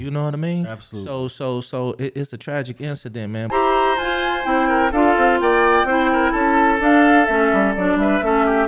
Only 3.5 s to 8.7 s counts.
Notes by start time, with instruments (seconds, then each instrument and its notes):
3.50 bassoon E4, clarinet G4, oboe C5, flute A#5
3.97 bassoon F4, clarinet F4, flute G#5
4.43 bassoon C4, clarinet E4, flute G5
4.68 oboe A#4
4.91 bassoon D4, clarinet F4, oboe A4, flute F5
5.16 bassoon C4
5.40 bassoon A#3, oboe D5, flute G5
5.83 bassoon C4, clarinet E4, oboe C5
6.12 oboe A#4
6.31 bassoon C#4, oboe A4, flute A5
6.79 clarinet D4, bassoon D4, flute F5
7.25 bassoon A3, clarinet C#4, flute E5
7.52 bassoon G3
7.75 bassoon F#3, clarinet D4, flute D5
7.96 bassoon G3, oboe B4, flute E5
8.22 bassoon A3, clarinet C#4, oboe A4
8.45 oboe G4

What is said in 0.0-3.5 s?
You know what I mean? Absolutely. So so so it, it's a tragic incident, man.